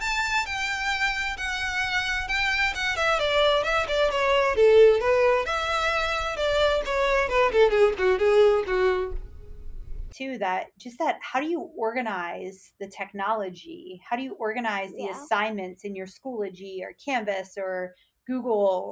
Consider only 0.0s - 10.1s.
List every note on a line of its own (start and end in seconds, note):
0.00 0.45 A5
0.46 1.37 G5
1.37 2.27 F#5
2.27 2.73 G5
2.74 2.96 F#5
2.96 3.19 E5
3.19 3.63 D5
3.63 3.86 E5
3.88 4.10 D5
4.10 4.55 C#5
4.55 5.00 A4
5.00 5.45 B4
5.45 6.36 E5
6.36 6.82 D5
6.85 7.28 C#5
7.28 7.51 B4
7.51 7.70 A4
7.70 7.93 G#4
7.98 8.18 F#4
8.18 8.64 G#4
8.67 9.12 F#4